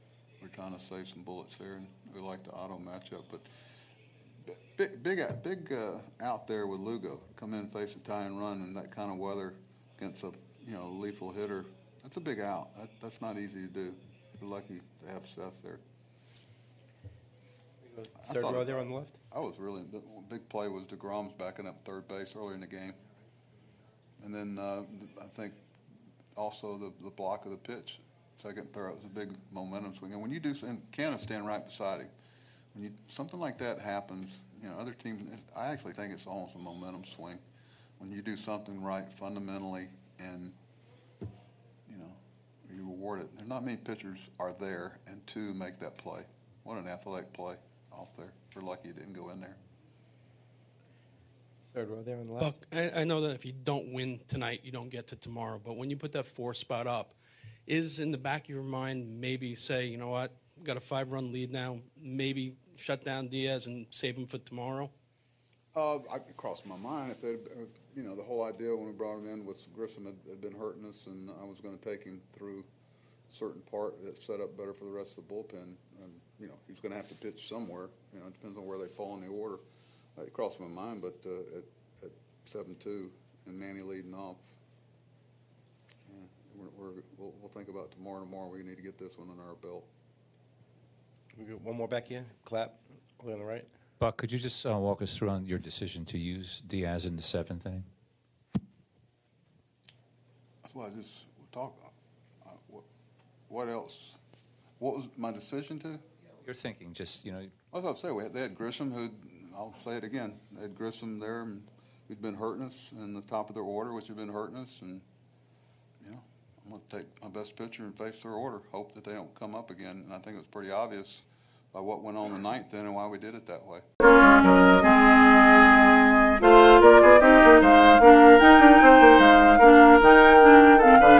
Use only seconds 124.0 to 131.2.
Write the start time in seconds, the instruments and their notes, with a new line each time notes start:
124.00 bassoon A#3, clarinet C#4, oboe F4, flute C#5
124.22 bassoon G#3
124.43 bassoon F#3, oboe A#4, flute D#5
124.80 bassoon G#3, clarinet C4, oboe G#4
126.40 bassoon A3, clarinet F4, oboe C5, flute F5
126.80 bassoon A#3, oboe A#4, flute D5
127.02 bassoon B3, oboe G#4
127.20 bassoon C4, clarinet D#4, oboe G4, flute D#5
127.44 bassoon A#3
127.61 bassoon G#3, oboe C5, flute F5
127.99 bassoon A#3, clarinet D4, oboe A#4
128.39 clarinet D#4, bassoon D#4, flute G5
128.59 bassoon D4
128.81 bassoon C4, oboe C5
129.00 bassoon A#3
129.18 bassoon G#3, flute F5
129.58 bassoon A#3, clarinet D4, oboe A#4
130.01 bassoon D#3, clarinet D#4, flute G5
130.40 clarinet D4
130.77 clarinet C4, oboe A4, flute F5
131.00 bassoon D3, clarinet D4, oboe B4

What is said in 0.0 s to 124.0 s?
We're trying to save some bullets there, and we like the Otto matchup. But big, big, big uh, out there with Lugo. Come in, face a tie and run, in that kind of weather against a you know lethal hitter. That's a big out. That, that's not easy to do. We're lucky to have Seth there. I Third row there on the left? I was really, big play was deGrom's backing up third base earlier in the game. And then uh, I think also the, the block of the pitch, second throw, it was a big momentum swing. And when you do, and Canha stand right beside him, when you, something like that happens, you know, other teams, I actually think it's almost a momentum swing. When you do something right fundamentally and, you know, you reward it. There's not many pitchers are there and two make that play. What an athletic play off there. We're lucky it didn't go in there. Third row there on the left? Buck, I, I know that if you don't win tonight, you don't get to tomorrow. But when you put that four spot up, is in the back of your mind maybe say, you know what, we got a five run lead now, maybe shut down Diaz and save him for tomorrow? Uh, I, it crossed my mind if they, uh, you know, the whole idea when we brought him in was Grisham had, had been hurting us, and I was going to take him through a certain part that set up better for the rest of the bullpen. And you know, he's going to have to pitch somewhere. You know, it depends on where they fall in the order. Uh, it crossed my mind, but uh, at at seven two and Manny leading off, yeah, we're, we'll, we'll think about tomorrow. Tomorrow, we need to get this one on our belt. We got one more back here. Clap. Way on the right. Buck, could you just uh, walk us through on your decision to use Diaz in the seventh inning? That's why I just talk. Uh, what, what else? What was my decision to? You're thinking just, you know, Well, As I say, we had, they had Grisham, who I'll say it again, they had Grisham there, and who'd been hurting us in the top of their order, which had been hurting us, and you know, I'm going to take my best pitcher and face their order, hope that they don't come up again. And I think it was pretty obvious by what went on the ninth inning why we did it that way.